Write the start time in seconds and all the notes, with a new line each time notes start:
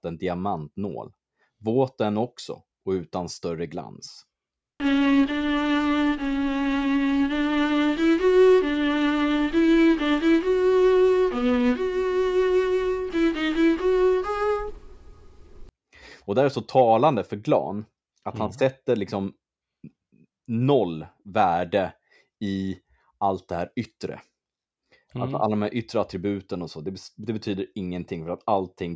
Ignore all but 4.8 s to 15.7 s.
4.80 C#4
5.28 D4
6.18 C#4
7.29 D4
7.96 E4
8.19 F#4
8.61 D4
9.52 E4
9.99 D4
10.21 E4
10.42 F#4
11.31 B3
11.75 F#4
13.13 E4
13.34 D#4
13.54 E4
13.79 F#4
14.23 G#4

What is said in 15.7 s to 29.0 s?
Och det är så talande för Glan att han mm. sätter liksom noll värde i allt det här yttre. Mm. Att alla de här yttre attributen och så, det, det, betyder ingenting för att allting